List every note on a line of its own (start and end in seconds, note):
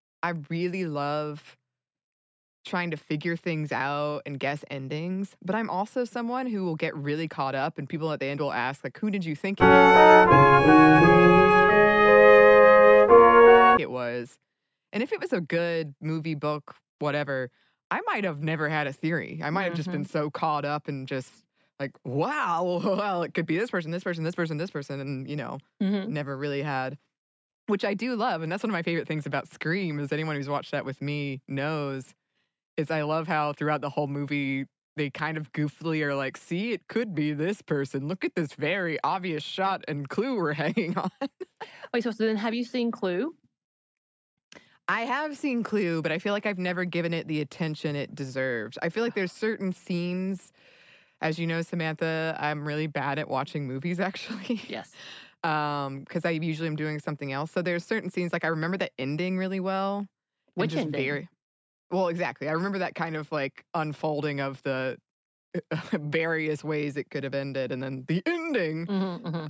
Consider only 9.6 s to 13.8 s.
9.60 10.30 F#3
9.60 9.94 C#4
9.60 10.29 A4
9.60 10.29 F#5
9.95 10.26 D#4
10.26 10.63 C#3
10.26 10.61 F4
10.26 12.03 C#5
10.26 11.67 G#5
10.63 10.98 D#3
10.63 11.02 F#4
11.00 11.35 F3
11.00 13.08 G#4
11.35 11.69 F#3
11.67 13.08 G#3
11.67 13.07 D#5
12.04 13.08 C5
13.08 13.77 A#3
13.08 13.43 F4
13.08 13.77 A#4
13.08 13.77 C#5
13.45 13.77 F#4